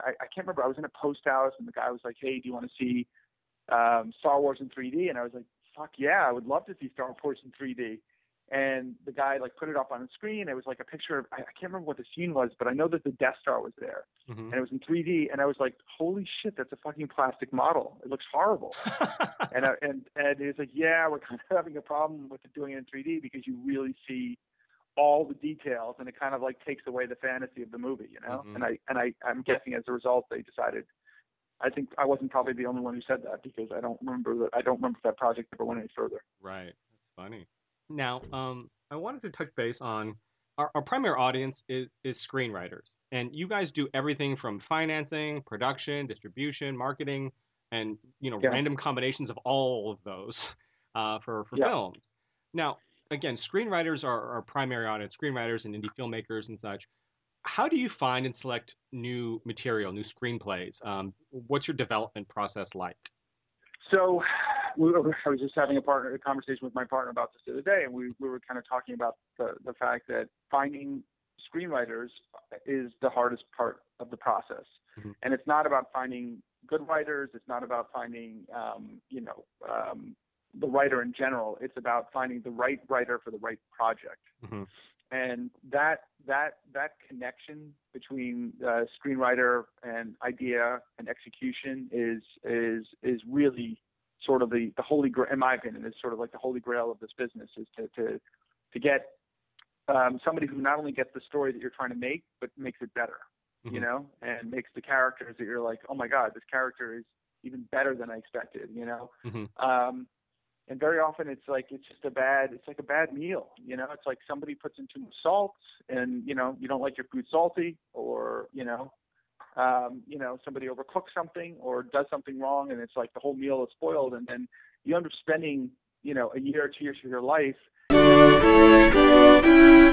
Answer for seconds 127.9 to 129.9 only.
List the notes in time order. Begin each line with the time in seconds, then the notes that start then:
127.90 D3 D4 F#4 D5
128.40 A3 E4 A4 C#5
128.92 B3 D4 G4 D5
129.13 F#4
129.42 C#4 E4 G5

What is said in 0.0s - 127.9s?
I, I can't remember I was in a post house and the guy was like hey do you want to see um Star Wars in 3D and I was like fuck yeah I would love to see Star Wars in 3D and the guy like put it up on the screen it was like a picture of I, I can't remember what the scene was but I know that the Death Star was there hmm and it was in 3D and I was like holy shit that's a fucking plastic model it looks horrible and I, and and he's like, yeah, we're kind of having a problem with it doing it in 3D because you really see all the details, and it kind of like takes away the fantasy of the movie, you know. Mhm. And I and I I'm guessing as a result they decided. I think I wasn't probably the only one who said that because I don't remember that I don't remember that project ever went any further. Right. That's funny. Now, um, I wanted to touch base on our, our primary audience is, is screenwriters. And you guys do everything from financing, production, distribution, marketing, and you know, Yeah. random combinations of all of those uh, for, for Yeah. films. Now, again, screenwriters are our primary audience, screenwriters and indie filmmakers and such. How do you find and select new material, new screenplays? Um, what's your development process like? So we were, I was just having a partner a conversation with my partner about this the other day, and we, we were kind of talking about the, the fact that finding screenwriters is the hardest part of the process. Mhm. And it's not about finding good writers. It's not about finding, um, you know, um, the writer in general. It's about finding the right writer for the right project hmm and that that that connection between uh, screenwriter and idea and execution is is is really sort of the the holy grail in my opinion is sort of like the holy grail of this business is to to to get um, somebody who not only gets the story that you're trying to make but makes it better you Mhm. know and makes the characters that you're like oh my god this character is even better than I expected you know hmm um, and very often it's like it's just a bad it's like a bad meal you know? It's like somebody puts in too much salt and you know you don't like your food salty or you know um you know somebody overcooks something or does something wrong and it's like the whole meal is spoiled. And then you end up spending you know a year or two years of your life